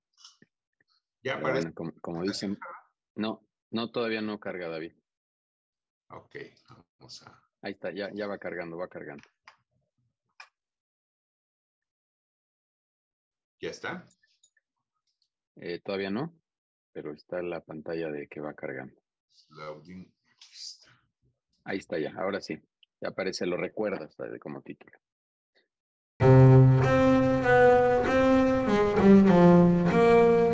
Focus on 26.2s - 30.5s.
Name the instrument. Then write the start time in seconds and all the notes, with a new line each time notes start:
double bass
26.21 C3
26.84 C4
27.43 B3
28.06 C4
28.67 G#3
28.99 G3
29.28 F3
29.91 A#3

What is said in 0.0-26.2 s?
Ya como, dicen, no, no, todavía no carga David. Ok, vamos a. Ahí está, ya, ya va cargando, va cargando. ¿Ya está? Eh, todavía no, pero está la pantalla de que va cargando. Ahí está ya, ahora sí. Ya aparece, lo recuerdas como título.